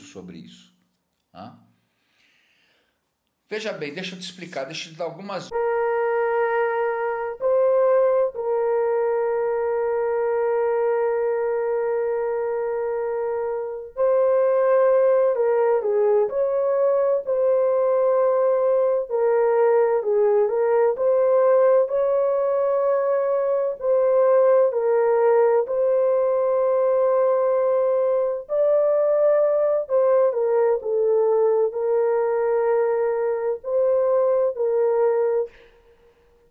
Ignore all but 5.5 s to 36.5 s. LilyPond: \new Staff \with { instrumentName = "horn" } { \time 4/4 \tempo 4 = 64 ais'2 c''4 ais'4~ | ais'1~ | ais'4 c''4. ais'8 gis'8 cis''8~ | cis''8 c''2 ais'4 gis'8 |
ais'8 c''4 cis''2 c''8~ | c''8 ais'4 c''2~ c''8~ | c''8 d''4. c''8 ais'8 a'4 | ais'2 c''4 ais'4 | }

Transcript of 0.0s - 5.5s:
sobre isso. Tá? Veja bem, deixa eu te explicar, deixa eu te dar algumas